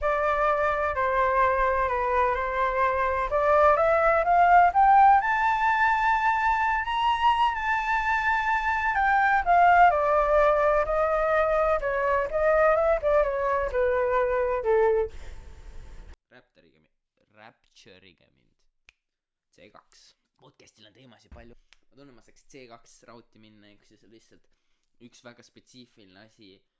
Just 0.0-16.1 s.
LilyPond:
\new Staff \with { instrumentName = "flute" } { \time 4/4 \tempo 4 = 127 d''2 c''2 | b'4 c''2 d''4 | e''4 f''4 g''4 a''4~ | a''2~ a''8 ais''4. |
a''2. g''4 | f''4 d''2 dis''4~ | dis''4 cis''4 dis''4 e''8 d''8 | cis''4 b'2 a'4 | }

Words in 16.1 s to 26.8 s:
Raptoriga mi- Rapture'iga mind. C2 podcast'il on teemasid palju. Ma tunnen ma saaks C2 rauti minna eks ju see on lihtsalt üks väga spetsiifiline asi